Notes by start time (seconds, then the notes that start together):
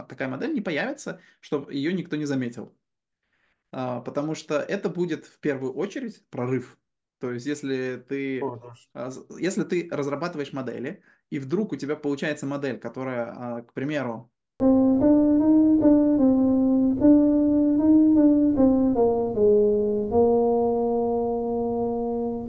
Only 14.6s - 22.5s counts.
14.60 C4
15.00 D4
15.39 D#4
15.81 D4
16.18 C4
17.00 D4
17.78 D#4
18.15 D4
18.56 C4
18.95 A#3
19.34 G#3
20.10 A#3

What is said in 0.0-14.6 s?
Такая модель не появится, чтобы ее никто не заметил. А, потому что это будет в первую очередь прорыв. То есть, если ты, а, если ты разрабатываешь модели, и вдруг у тебя получается модель, которая, а, к примеру,